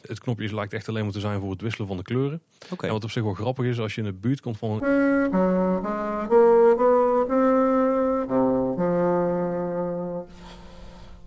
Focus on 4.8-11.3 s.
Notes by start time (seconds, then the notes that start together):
4.80 C#4
5.31 F#3
5.82 G#3
6.29 A#3
6.76 B3
7.28 C4
8.27 C3
8.76 F3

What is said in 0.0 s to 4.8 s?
Het knopje lijkt echt alleen maar te zijn voor het wisselen van de kleuren. Oké. En wat op zich wel grappig is, als je in de buurt komt van een